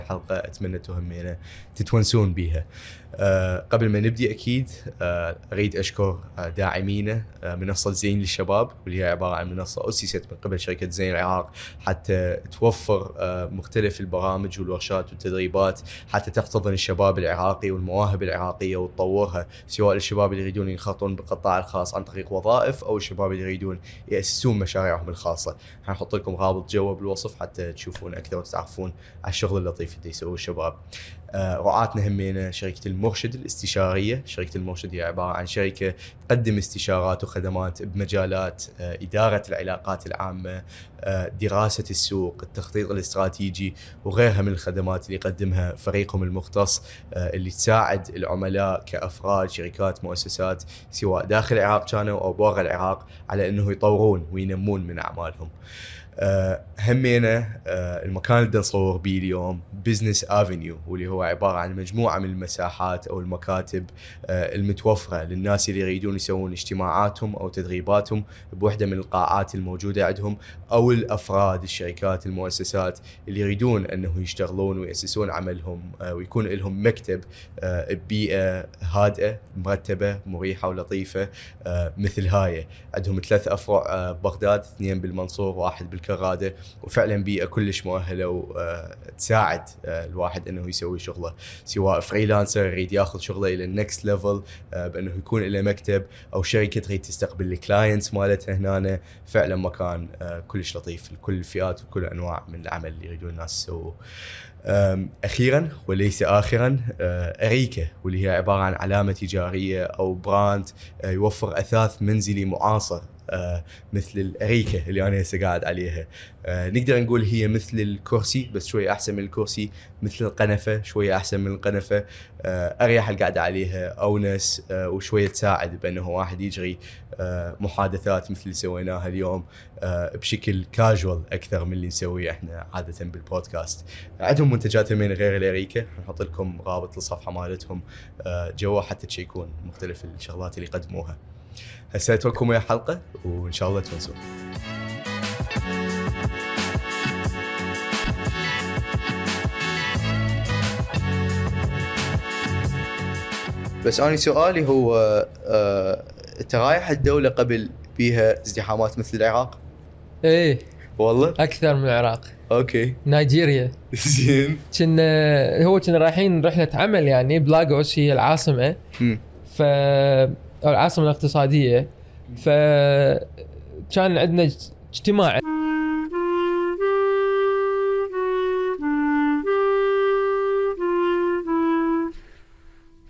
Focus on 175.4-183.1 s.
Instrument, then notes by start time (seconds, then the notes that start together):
clarinet
175.40 D#4
176.10 F4
176.77 G4
178.09 F#4
178.78 D4
179.43 G4
180.76 F4
181.43 E4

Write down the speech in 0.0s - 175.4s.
الحلقة أتمنى تهمينا تتونسون بيها. قبل ما نبدي أكيد آه، أريد أشكر آه، داعمينا آه، منصة زين للشباب واللي هي عبارة عن منصة أسست من قبل شركة زين العراق حتى توفر آه، مختلف البرامج والورشات والتدريبات حتى تحتضن الشباب العراقي والمواهب العراقية وتطورها سواء الشباب اللي يريدون ينخرطون بالقطاع الخاص عن طريق وظائف أو الشباب اللي يريدون يأسسون مشاريعهم الخاصة. حنحط لكم رابط جوا بالوصف حتى تشوفون أكثر وتتعرفون على الشغل اللطيف اللي يسويه الشباب. آه، رعاتنا همينا شركة المرشد الاستشارية، شركة المرشد هي عبارة عن شركة تقدم استشارات وخدمات بمجالات آه، إدارة العلاقات العامة، آه، دراسة السوق، التخطيط الاستراتيجي وغيرها من الخدمات اللي يقدمها فريقهم المختص آه، اللي تساعد العملاء كأفراد شركات مؤسسات سواء داخل العراق كانوا أو برا العراق على إنه يطورون وينمون من أعمالهم. آه، همينا آه، المكان اللي نصور بيه اليوم Business Avenue واللي هو عبارة عن مجموعة من المساحات أو المكاتب آه، المتوفرة للناس اللي يريدون يسوون اجتماعاتهم أو تدريباتهم بوحدة من القاعات الموجودة عندهم أو الأفراد الشركات المؤسسات اللي يريدون انه يشتغلون ويأسسون عملهم ويكون لهم مكتب ببيئة هادئة مرتبة مريحة ولطيفة مثل هاي. عندهم ثلاث أفرع ببغداد اثنين بالمنصور واحد بالكراده وفعلا بيئة كلش مؤهلة وتساعد الواحد إنه يسوي شغله سواء freelancer يريد ياخذ شغله إلى ال next level بإنه يكون له مكتب أو شركة تريد تستقبل ال clients مالتها هنا فعلا مكان آه، كلش لطيف لكل الفئات وكل أنواع من العمل اللي يريدون الناس يسووه. أخيرا وليس اخرا آه، أريكا واللي هي عبارة عن علامة تجارية أو brand آه، يوفر أثاث منزلي معاصر. آه، مثل الاريكه اللي أنا هسه قاعد عليها. آه، نقدر نقول هي مثل الكرسي بس شوي أحسن من الكرسي مثل القنفة شوي أحسن من القنفة. آه، أريح القعده عليها أونس آه، وشوية تساعد بأنه واحد يجري آه، محادثات مثل اللي سويناها اليوم آه، بشكل كاجوال أكثر من اللي نسويه إحنا عادة بالبودكاست. عندهم منتجات من غير الاريكه نحط لكم رابط للصفحه مالتهم. آه، جوا حتى تشيكون مختلف الشغلات اللي يقدموها. هسه اترككم ويا حلقة وإن شاء الله تونسون بس أنا سؤالي هو آه، انت رايح الدولة قبل بيها ازدحامات مثل العراق؟ إيه. والله؟ أكثر من العراق. أوكي. نيجيريا. زين. كنا هو كنا رايحين رحلة عمل يعني بلاغوس هي العاصمة. ف أو العاصمة الاقتصادية. ف كان عندنا اجتماع